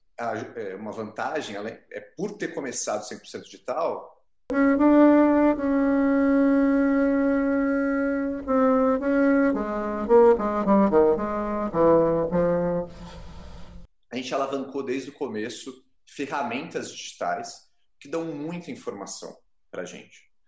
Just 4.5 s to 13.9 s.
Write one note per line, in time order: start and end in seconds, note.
4.50 4.77 C#4
4.77 5.56 D4
5.56 8.42 C#4
8.46 8.99 C4
8.99 9.53 C#4
9.53 10.07 G#3
10.07 10.35 A#3
10.38 10.65 G#3
10.65 10.90 G3
10.90 11.16 D#3
11.16 11.70 G#3
11.71 12.26 E3
12.30 12.85 F3